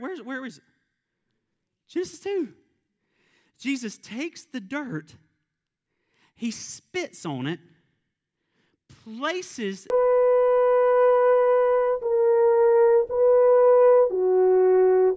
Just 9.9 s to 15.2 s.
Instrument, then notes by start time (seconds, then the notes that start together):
horn
9.90 B4
12.01 A#4
13.09 B4
14.10 F#4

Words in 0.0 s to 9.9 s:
where, where is it? Genesis 2. Jesus takes the dirt, he spits on it, places